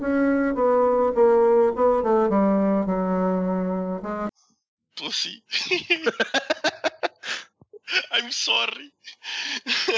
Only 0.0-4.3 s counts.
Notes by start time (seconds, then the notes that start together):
0.00 C#4
0.54 B3
1.14 A#3
1.75 B3
2.02 A3
2.29 G3
2.86 F#3
4.02 G#3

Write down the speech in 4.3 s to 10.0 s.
Pues sí. I'm sorry.